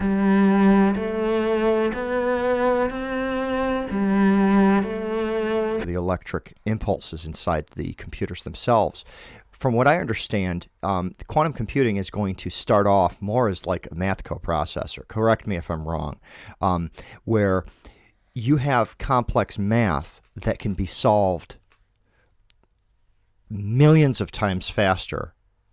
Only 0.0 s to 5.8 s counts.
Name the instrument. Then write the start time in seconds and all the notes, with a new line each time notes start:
cello
0.00 G3
0.95 A3
1.94 B3
2.90 C4
3.90 G3
4.82 A3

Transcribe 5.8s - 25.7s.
the electric impulses inside the computers themselves. From what I understand, um, quantum computing is going to start off more as like a math coprocessor. Correct me if I'm wrong, um, where you have complex math that can be solved millions of times faster